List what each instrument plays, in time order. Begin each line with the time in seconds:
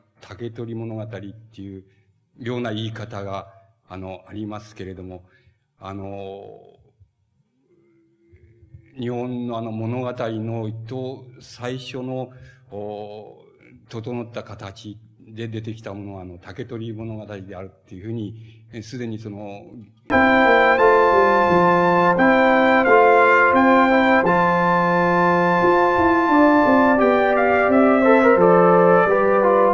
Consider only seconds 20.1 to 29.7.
20.10 tuba C4, trombone E4, horn C5, trumpet G5
20.45 tuba A#3
20.78 tuba A3, trombone F4, trumpet A5
21.11 tuba G3
21.48 tuba F3
22.17 tuba C4, trombone E4, trumpet G5
22.84 tuba A3, trombone F4, trumpet F5
23.53 tuba C4, trumpet G5
23.90 trombone E4
24.22 tuba F3, trombone F4, trumpet A5
25.62 tuba F4
25.97 tuba E4
26.28 tuba D4, horn D5
26.65 tuba C4
26.97 tuba B3, trombone G4, trumpet G5
27.36 trumpet F5
27.68 tuba C4, trumpet E5
28.01 trombone A4, horn C5
28.22 trombone A#4
28.36 tuba F3, trombone A4, trumpet D5
29.05 tuba G3, trombone G4, horn B4
29.42 trombone F4